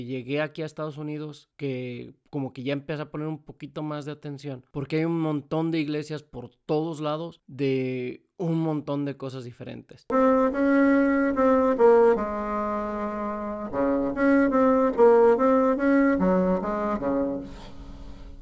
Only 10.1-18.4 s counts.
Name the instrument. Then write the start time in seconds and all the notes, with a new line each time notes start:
bassoon
10.10 C4
10.52 C#4
11.35 C4
11.77 A#3
12.15 G#3
13.71 C#3
14.14 C#4
14.50 C4
14.96 A#3
15.37 C4
15.76 C#4
16.19 F#3
16.61 G#3
16.98 C#3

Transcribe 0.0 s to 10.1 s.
llegué aquí a Estados Unidos que como que ya empecé a poner un poquito más de atención, porque hay un montón de iglesias por todos lados de un montón de cosas diferentes.